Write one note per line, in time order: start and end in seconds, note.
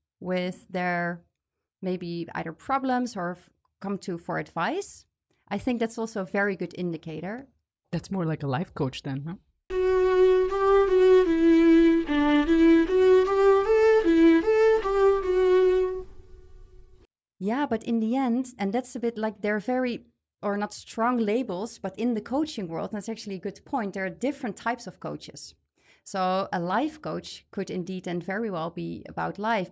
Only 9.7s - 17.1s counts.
9.70 10.49 F#4
10.49 10.88 G4
10.88 11.25 F#4
11.25 12.04 E4
12.08 12.46 D4
12.46 12.86 E4
12.88 13.26 F#4
13.26 13.65 G4
13.65 14.04 A4
14.04 14.42 E4
14.42 14.82 A4
14.82 15.22 G4
15.22 16.01 F#4